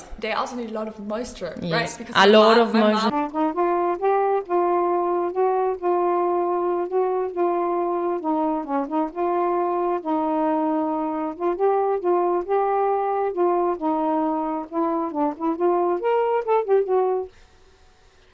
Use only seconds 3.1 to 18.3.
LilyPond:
\new Staff \with { instrumentName = "saxophone" } { \time 4/4 \tempo 4 = 135 d'8 dis'8 f'4 g'4 f'4~ | f'4 fis'4 f'2~ | f'8 fis'4 f'2 dis'8~ | dis'8 cis'8 dis'8 f'2 dis'8~ |
dis'2~ dis'8 f'8 g'4 | f'4 g'2 f'4 | dis'2 e'4 d'8 e'8 | f'4 ais'4 a'8 g'8 fis'4 | }